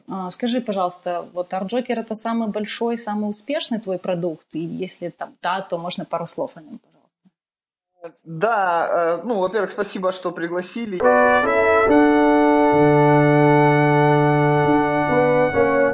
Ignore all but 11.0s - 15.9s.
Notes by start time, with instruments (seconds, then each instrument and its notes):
11.00 tuba B3, trombone F#4, horn B4, trumpet D5
11.42 tuba C#4, trombone E4, horn A4, trumpet E5
11.87 tuba D4, trombone D4, trumpet F#5
12.72 tuba D3
14.64 tuba D4
15.08 tuba B3, horn B4
15.52 tuba A#3, trombone C#4, horn C#5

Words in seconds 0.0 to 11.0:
А, скажи, пожалуйста, вот ArtJoker это самый большой, самый успешный твой продукт? И если там да, то можно пару слов о нем, пожалуйста. Да, э, ну, во-первых, спасибо, что пригласили.